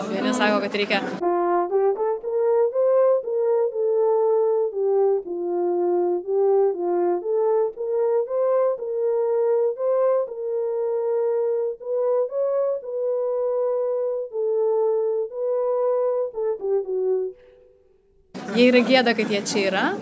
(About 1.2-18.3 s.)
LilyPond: \new Staff \with { instrumentName = "horn" } { \time 4/4 \tempo 4 = 119 f'4 g'8 a'8 ais'4 c''4 | ais'4 a'2 g'4 | f'2 g'4 f'4 | a'4 ais'4 c''4 ais'4~ |
ais'4 c''4 ais'2~ | ais'4 b'4 cis''4 b'4~ | b'2 a'2 | b'2 a'8 g'8 fis'4 | }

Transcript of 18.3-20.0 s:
jie yra gėda, kad jie čia yra,